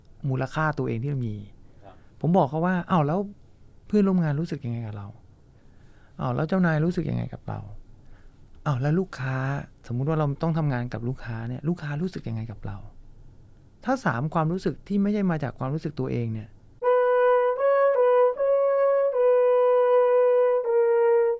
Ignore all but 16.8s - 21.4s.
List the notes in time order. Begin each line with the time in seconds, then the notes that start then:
16.81 B4
17.56 C#5
17.95 B4
18.36 C#5
19.13 B4
20.64 A#4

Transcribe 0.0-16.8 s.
มูลค่าตัวเองที่มีผมบอกเขาว่าอ้าวแล้วเพื่อนร่วมงานรู้สึกยังไงกับเราอ้าวแล้วเจ้านายรู้สึกยังไงกับเราอ้าวแล้วลูกค้าสมมุติว่าเราต้องทำงานกับลูกค้าเนี่ยลูกค้ารู้สึกยังไงกับเราถ้าสามความรู้สึกที่ไม่ใช่มาจากความรู้สึกตัวเองเนี่ย